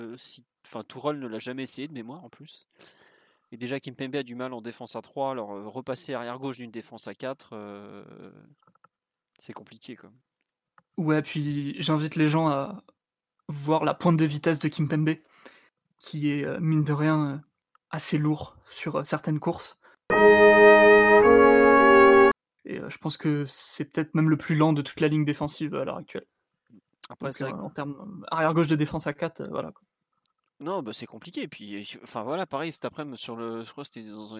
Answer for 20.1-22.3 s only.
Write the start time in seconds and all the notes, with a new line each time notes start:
20.10 G#3 D#4 G#4 D#5
21.22 A#3 C#4 C#5
21.78 G4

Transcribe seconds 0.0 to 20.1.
si, enfin, Tourol ne l'a jamais essayé de mémoire en plus. Et déjà, Kim Pembe a du mal en défense à 3, alors repasser arrière gauche d'une défense à 4, c'est compliqué, quoi. Ouais, puis j'invite les gens à voir la pointe de vitesse de Kim Pembe, qui est mine de rien assez lourd sur certaines courses.